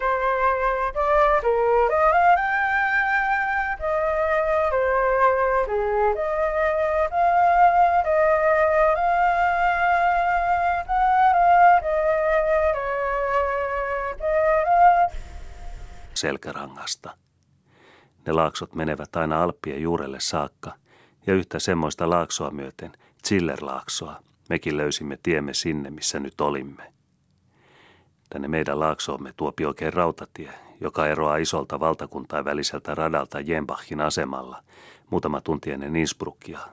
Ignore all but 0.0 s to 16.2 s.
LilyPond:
\new Staff \with { instrumentName = "flute" } { \time 4/4 \tempo 4 = 127 c''2 d''4 ais'4 | dis''8 f''8 g''2. | dis''2 c''2 | gis'4 dis''2 f''4~ |
f''4 dis''2 f''4~ | f''2. fis''4 | f''4 dis''2 cis''4~ | cis''2 dis''4 f''4 | }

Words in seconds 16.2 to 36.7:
selkärangasta. Ne laaksot menevät aina Alppien juurelle saakka, ja yhtä semmoista laaksoa myöten, Zillerlaaksoa, mekin löysimme tiemme sinne, missä nyt olimme. Tänne meidän laaksoomme tuopi oikein rautatie, joka eroaa isolta valtakuntain väliseltä radalta Jenbachin asemalla, muutama tunti ennen Innsbruckia,